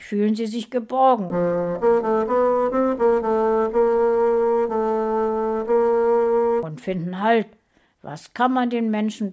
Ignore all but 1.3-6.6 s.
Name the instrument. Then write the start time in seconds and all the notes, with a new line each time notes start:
bassoon
1.30 F3
1.80 A#3
2.01 A3
2.26 B3
2.71 C4
2.98 A#3
3.21 A3
3.72 A#3
4.68 A3
5.66 A#3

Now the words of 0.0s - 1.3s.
fühlen sie sich geborgen